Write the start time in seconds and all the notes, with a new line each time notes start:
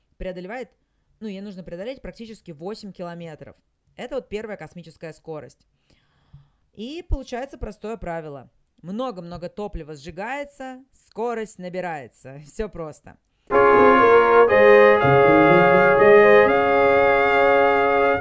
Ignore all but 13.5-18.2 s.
13.50 C#4 F4 G#4 C#5
13.77 C4
13.99 A#3 A#4
14.47 G#3 G#4 C5 D#5
14.99 C#3 C#5 F5
15.24 D#3
15.47 F3
15.71 F#3
15.98 G#3 D#5
16.22 C5
16.45 C#4 C#5 F5